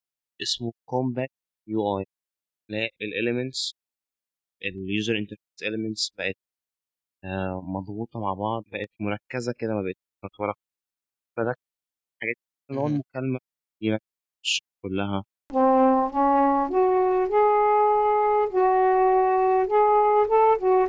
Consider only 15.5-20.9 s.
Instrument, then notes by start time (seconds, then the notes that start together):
saxophone
15.50 C4
16.10 C#4
16.69 F#4
17.28 G#4
18.49 F#4
19.66 G#4
20.27 A4
20.58 F#4